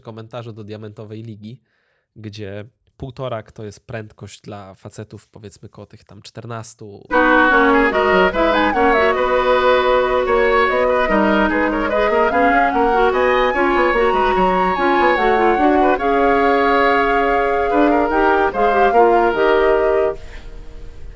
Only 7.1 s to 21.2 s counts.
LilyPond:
<<
  \new Staff \with { instrumentName = "flute" } { \time 4/4 \tempo 4 = 147 b'4 cis''4 dis''4 e''8 gis''8 | fis''8 e''8 dis''2~ dis''8. cis''16~ | cis''8. dis''2 b'8 cis''8 dis''16~ | dis''8. f''4 fis''4 gis''4~ gis''16~ |
gis''8. ais''2 gis''4 fis''16~ | fis''4.~ fis''16 f''2~ f''16~ | f''2. g''4 | f''2 dis''2 | }
  \new Staff \with { instrumentName = "oboe" } { \time 4/4 fis'4. gis'8 ais'4 b'4 | cis''4 b'2~ b'8. cis''16~ | cis''4~ cis''16 b'8 ais'4 gis'8 ais'8 b'16~ | b'16 ais'8 gis'4 ais'4 dis''4 cis''16~ |
cis''4~ cis''16 b'8 cis''2~ cis''16~ | cis''4~ cis''16 b'8 cis''2~ cis''16~ | cis''2 b'8 ais'4. | c''4 ais'2. | }
  \new Staff \with { instrumentName = "clarinet" } { \time 4/4 dis'4 cis'4 fis'4 e'8 dis'8 | cis'8 fis'2.~ fis'8~ | fis'4.~ fis'16 dis'2 gis'16~ | gis'8. cis'4. fis'4. f'16~ |
f'8. fis'2 f'4 fis'16~ | fis'16 f'8 fis'4 gis'2~ gis'16~ | gis'2. g'4 | gis'8 g'8 f'4 g'2 | }
  \new Staff \with { instrumentName = "bassoon" } { \time 4/4 b4 ais4 gis8 fis8 gis4 | ais4 b2~ b8. ais16~ | ais8. b4 g4 gis4~ gis16~ | gis16 ais8 b8 cis'8 ais4 b4 cis'16~ |
cis'16 b8 ais8 gis8 fis4 cis'8 b8 a16~ | a8. d'4 cis'2~ cis'16~ | cis'2 d'4 dis'4 | gis4 ais4 dis2 | }
>>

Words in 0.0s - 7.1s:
komentarzu do Diamentowej Ligi, gdzie półtorak to jest prędkość dla facetów powiedzmy koło tych tam 14